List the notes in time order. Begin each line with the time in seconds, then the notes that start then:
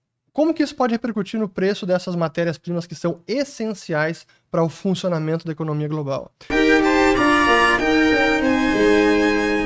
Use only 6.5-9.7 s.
6.50 D#4 G4 A#4 G5
6.83 C5 A5
7.15 D4 F4 D5 A#5
7.47 A#3
7.78 D#4 A#4 G5
8.11 C#4
8.40 C4 C5 G#5
8.73 G#3